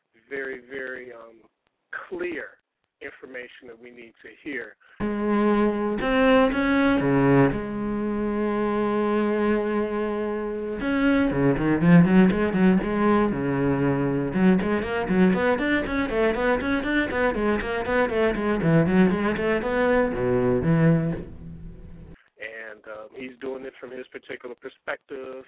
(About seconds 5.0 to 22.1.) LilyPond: \new Staff \with { instrumentName = "cello" } { \time 4/4 \tempo 4 = 119 gis2 c'4 cis'4 | cis4 gis2.~ | gis2.~ gis8 cis'8~ | cis'8 cis8 dis8 f8 fis8 gis8 fis8 gis8~ |
gis8 cis2 fis8 gis8 ais8 | fis8 b8 d'8 cis'8 a8 b8 cis'8 d'8 | b8 gis8 ais8 b8 a8 gis8 e8 fis8 | gis8 a8 b4 b,4 e4 | }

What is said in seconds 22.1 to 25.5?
and um, he's doing it from his particular perspective.